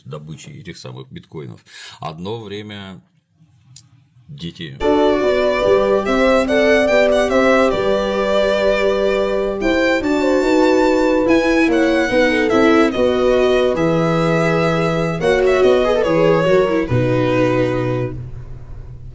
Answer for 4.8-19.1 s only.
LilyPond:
<<
  \new Staff \with { instrumentName = "violin" } { \time 4/4 \tempo 4 = 144 d''2. e''4 | fis''4 g''8 fis''8 e''4 d''4~ | d''2.~ d''8 g''8~ | g''8 a''2. gis''8~ |
gis''8 fis''2 e''4 dis''8~ | dis''4. e''2~ e''8~ | e''4 fis''8 e''8 dis''4 cis''4~ | cis''4 b'2. | }
  \new Staff \with { instrumentName = "horn" } { \time 4/4 a'4 b'2 c''4 | d''2 c''4 b'4~ | b'2.~ b'8 c''8~ | c''8 d''8 c''8 b'2~ b'8~ |
b'8 cis''4 b'8 a'4. b'8~ | b'1~ | b'4 cis''4. b'4. | ais'4 fis'2. | }
  \new Staff \with { instrumentName = "viola" } { \time 4/4 fis'2 g'2 | a'4 g'2.~ | g'1~ | g'8 fis'2. e'8~ |
e'4. dis'4 e'4 fis'8~ | fis'4. gis'2~ gis'8~ | gis'4 fis'4. gis'16 a'16 gis'4 | fis'8 e'8 dis'2. | }
  \new Staff \with { instrumentName = "tuba" } { \time 4/4 d'4 b4 g4 c'4~ | c'4 b4 c'4 g4~ | g2.~ g8 e'8~ | e'8 d'4 dis'2 e'8~ |
e'8 ais4 b4 c'4 b8~ | b4. e2~ e8~ | e4 ais4 b4 e4 | fis4 b,2. | }
>>